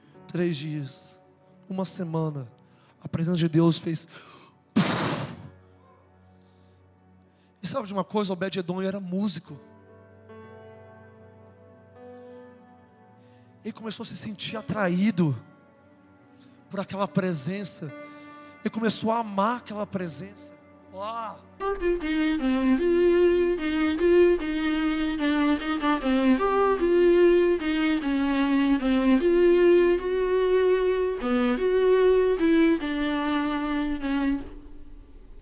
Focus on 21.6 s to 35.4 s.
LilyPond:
\new Staff \with { instrumentName = "viola" } { \time 4/4 \tempo 4 = 150 g'8 f'8 dis'4 c'4 f'4~ | f'4 dis'4 f'4 dis'4~ | dis'4 d'4 dis'8 d'8 c'4 | g'4 f'2 dis'4 |
cis'2 c'4 f'4~ | f'4 fis'2. | b4 fis'2 e'4 | d'2. cis'4 | }